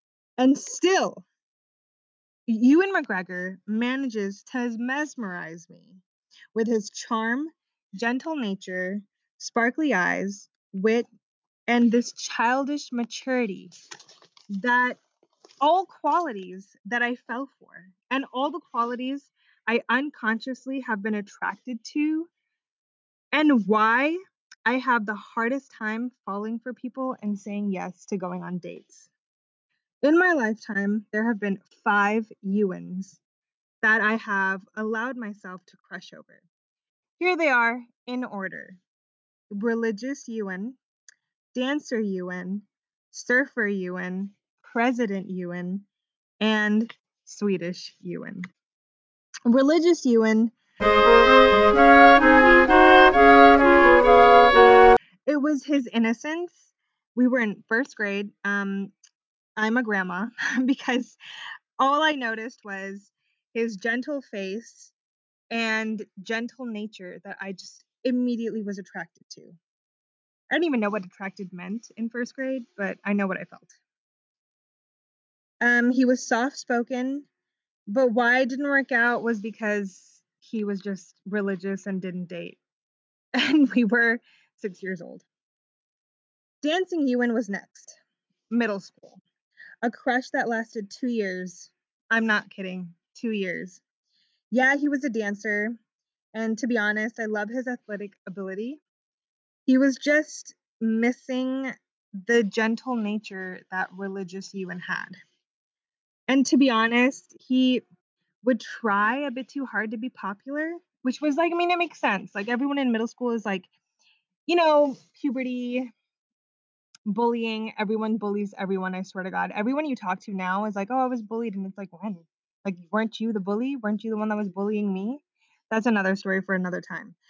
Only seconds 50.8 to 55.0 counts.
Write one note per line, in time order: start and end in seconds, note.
50.80 51.02 G#3
50.80 52.17 G#4
50.80 51.73 C5
50.80 51.72 D#5
51.05 51.24 A#3
51.24 51.48 C4
51.51 51.72 G#3
51.72 52.19 C#4
51.72 52.21 C#5
51.72 52.18 F5
52.17 52.67 C4
52.17 52.41 D#4
52.17 52.67 G#4
52.17 52.65 G#5
52.42 52.65 F4
52.65 53.14 D#4
52.65 53.12 F#4
52.65 53.12 C5
52.65 53.12 F#5
53.12 53.82 C#4
53.12 53.59 G#4
53.12 53.58 C#5
53.12 53.57 F5
53.57 54.01 F4
53.57 54.03 G#4
53.57 54.03 C#5
53.82 54.52 B3
54.01 54.48 G#4
54.01 54.96 C#5
54.01 54.51 F5
54.52 54.97 A#3
54.52 54.97 F#4
54.52 54.97 F#5